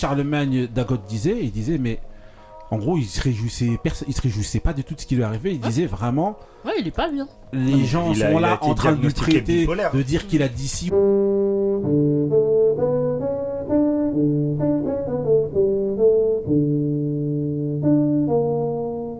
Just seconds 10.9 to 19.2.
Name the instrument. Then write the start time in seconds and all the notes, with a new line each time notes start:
tuba
10.90 G3
11.83 D3
12.29 A3
12.77 B3
13.19 C#4
13.68 D4
14.12 D3
14.59 D4
14.85 C#4
15.07 B3
15.24 A3
15.54 G3
15.97 A3
16.46 D3
17.82 D4
18.27 A#3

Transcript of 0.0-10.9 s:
Charlemagne Dagot disait, il disait, mais en gros, il se réjouissait, il se réjouissait pas de tout ce qui lui arrivait. Il disait vraiment. Ouais, il est pas bien. Les gens sont là en train de lui traiter, de dire qu'il a dit ci